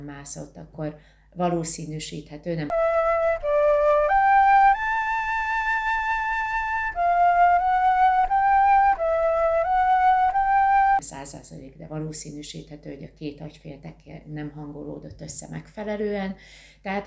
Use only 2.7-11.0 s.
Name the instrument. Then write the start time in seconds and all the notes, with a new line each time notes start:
flute
2.70 E5
3.42 D5
4.08 G5
4.73 A5
6.94 F5
7.58 F#5
8.28 G5
8.97 E5
9.63 F#5
10.32 G5